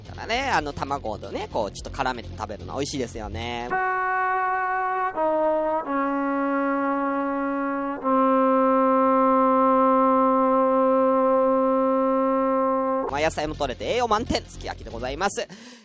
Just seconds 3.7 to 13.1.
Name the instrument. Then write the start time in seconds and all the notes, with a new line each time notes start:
trombone
3.70 F#4
5.15 D#4
5.84 C#4
8.01 C4